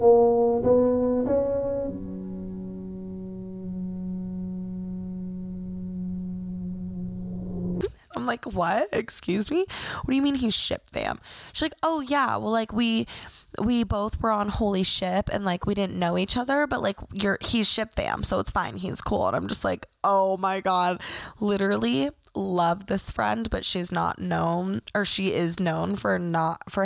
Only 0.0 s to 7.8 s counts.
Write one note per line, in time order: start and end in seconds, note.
0.00 0.62 A#3
0.63 1.25 B3
1.26 1.88 C#4
1.88 7.81 F#3